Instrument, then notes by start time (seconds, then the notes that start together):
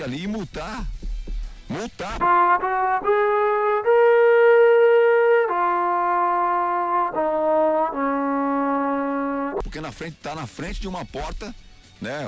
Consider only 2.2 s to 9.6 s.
trombone
2.20 F4
2.60 F#4
3.04 G#4
3.84 A#4
5.48 F4
7.14 D#4
7.92 C#4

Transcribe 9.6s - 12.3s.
porque na frente, tá na frente de uma porta, né?